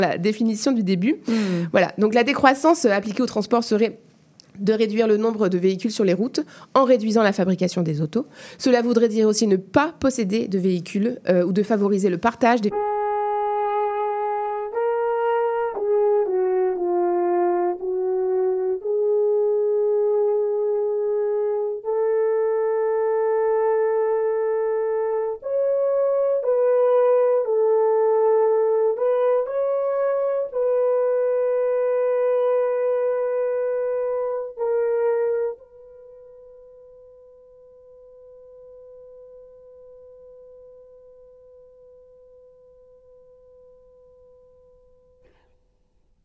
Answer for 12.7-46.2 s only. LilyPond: \new Staff \with { instrumentName = "horn" } { \time 4/4 \tempo 4 = 59 gis'2 ais'4 gis'8 fis'8 | f'4 fis'4 gis'2~ | gis'4 a'2.~ | a'8 cis''4 b'4 a'4. |
b'8 cis''4 b'2~ b'8~ | b'4. ais'4 b'4.~ | b'1~ | b'1 | }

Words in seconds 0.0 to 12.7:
la définition du début. Voilà, donc la décroissance appliquée au transport serait de réduire le nombre de véhicules sur les routes en réduisant la fabrication des autos. Cela voudrait dire aussi ne pas posséder de véhicules euh, ou de favoriser le partage des